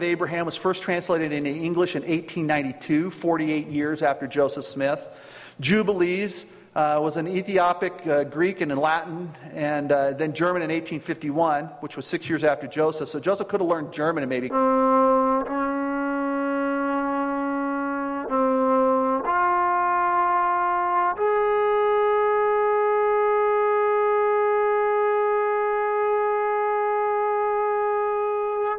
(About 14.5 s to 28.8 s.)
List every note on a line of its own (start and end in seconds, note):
14.50 15.45 C4
15.46 18.28 C#4
18.28 19.23 C4
19.25 21.16 F4
21.16 28.78 G#4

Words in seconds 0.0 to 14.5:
Abraham was first translated into English in 1892, 48 years after Joseph Smith. Jubilees uh, was an Ethiopic, uh, Greek, and in Latin, and uh, then German in 1851, which was six years after Joseph. So Joseph could have learned German and maybe